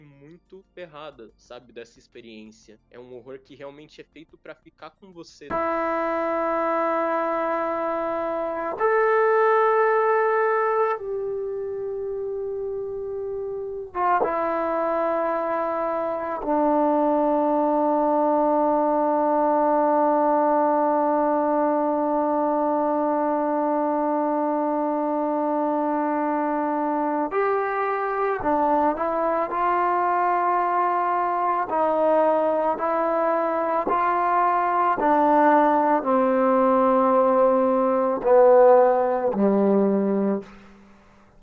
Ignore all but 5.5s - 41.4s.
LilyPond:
\new Staff \with { instrumentName = "trombone" } { \time 4/4 \tempo 4 = 55 e'2. a'4~ | a'4 g'2~ g'8. f'16 | e'2 d'2~ | d'1~ |
d'1 | g'4 d'8 e'8 f'2 | dis'4 e'4 f'4 d'4 | c'2 b4 g4 | }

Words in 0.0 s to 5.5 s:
muito ferrada, sabe? Dessa experiência. É um horror que realmente é feito para ficar com você